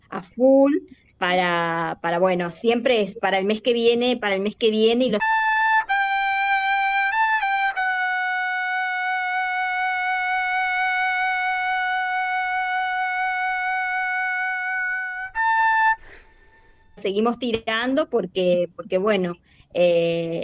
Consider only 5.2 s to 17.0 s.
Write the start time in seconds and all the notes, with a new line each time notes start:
5.20 A5
5.88 G5
7.11 A5
7.41 G5
7.75 F#5
15.34 A5